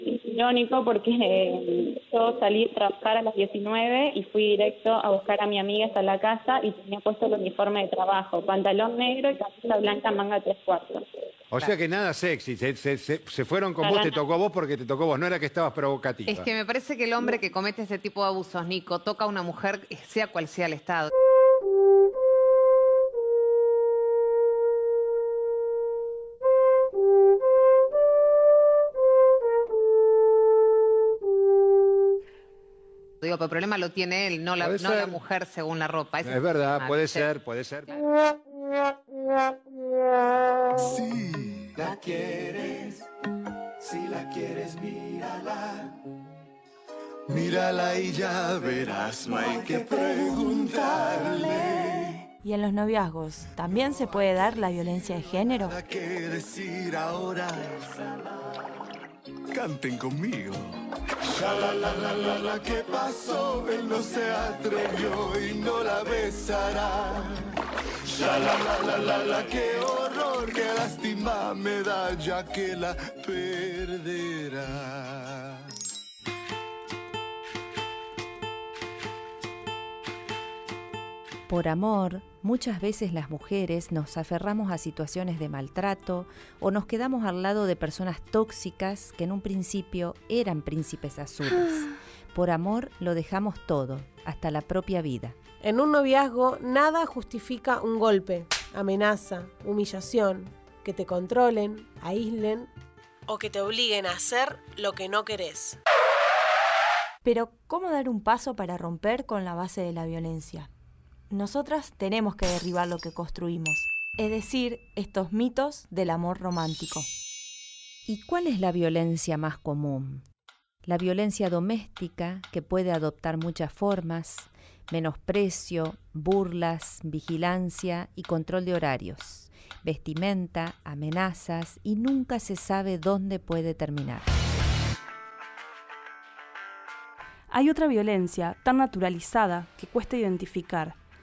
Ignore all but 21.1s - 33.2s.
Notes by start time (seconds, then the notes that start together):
21.10 C5
21.61 G4
22.13 C5
23.13 A#4
26.40 C5
26.93 G4
27.40 C5
27.91 D5
28.94 C5
29.41 A#4
29.69 A4
31.21 G4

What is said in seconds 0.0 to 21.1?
irónico porque eh, yo salí a trabajar a las 19 y fui directo a buscar a mi amiga hasta la casa y tenía puesto el uniforme de trabajo, pantalón negro y camisa blanca, manga tres cuartos. O sea que nada sexy, se, se- se- se fueron con Para vos, te tocó a vos porque te tocó a vos, no era que estabas provocativa. Es que me parece que el hombre que comete este tipo de abusos, Nico, toca a una mujer, sea cual sea el estado.